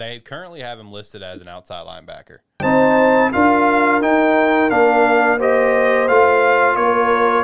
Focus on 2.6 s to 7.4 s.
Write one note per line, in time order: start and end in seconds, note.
2.60 3.32 C4
2.60 3.32 D#4
2.60 3.29 C5
2.60 3.31 A5
3.32 4.01 D4
3.32 4.01 F4
3.32 5.37 A#4
3.32 4.01 F5
4.01 4.70 D#4
4.01 4.69 D#4
4.01 4.70 G5
4.69 6.08 A#3
4.69 5.38 D4
4.69 5.39 F5
5.37 6.08 G4
5.37 6.75 C5
5.37 6.08 D#5
6.08 6.75 A3
6.08 7.43 F4
6.08 6.76 F5
6.75 7.43 A#3
6.75 7.43 A#4
6.75 7.43 C#5